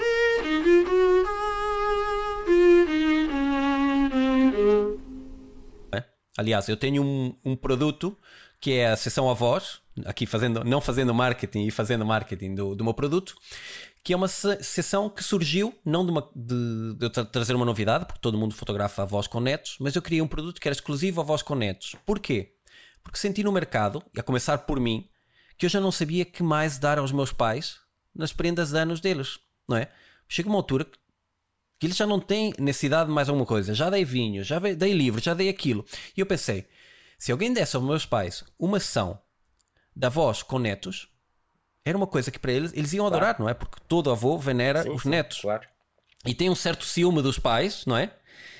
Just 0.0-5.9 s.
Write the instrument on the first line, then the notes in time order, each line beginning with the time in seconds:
viola
0.00 A#4
0.43 D#4
0.63 F4
0.86 F#4
1.24 G#4
2.47 F4
2.86 D#4
3.29 C#4
4.10 C4
4.52 G#3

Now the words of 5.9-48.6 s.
é? Aliás, eu tenho um, um produto que é a sessão a voz, aqui fazendo, não fazendo marketing e fazendo marketing do, do meu produto, que é uma sessão que surgiu não de, uma, de, de eu trazer uma novidade, porque todo mundo fotografa a voz com netos, mas eu criei um produto que era exclusivo a voz com netos. Porquê? Porque senti no mercado, a começar por mim, que eu já não sabia que mais dar aos meus pais nas prendas de anos deles, não é? Chega uma altura que eles já não têm necessidade de mais alguma coisa. Já dei vinho, já dei livro, já dei aquilo. E eu pensei, se alguém desse aos meus pais uma ação da avós com netos, era uma coisa que para eles eles iam adorar, claro. não é? Porque todo avô venera sim, os sim, netos. Claro. E tem um certo ciúme dos pais, não é?